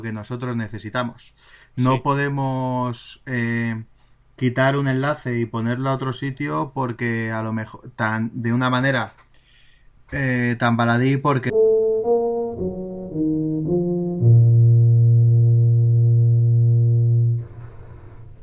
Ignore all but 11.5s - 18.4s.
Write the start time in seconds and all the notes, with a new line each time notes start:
11.50 A3
12.03 A#3
12.59 F#3
13.11 D#3
13.66 F3
14.19 A#2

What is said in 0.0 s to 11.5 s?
que nosotros necesitamos. No Sí. podemos eh, quitar un enlace y ponerlo a otro sitio porque a lo mejor tan de una manera eh, tan baladí porque